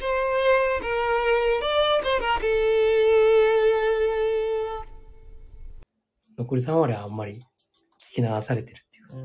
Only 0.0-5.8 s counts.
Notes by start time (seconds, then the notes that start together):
0.00 C5
0.82 A#4
1.61 D5
2.04 C5
2.20 A#4
2.41 A4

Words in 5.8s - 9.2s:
残り3割はあんまり 聞き流されてるっていうかさ。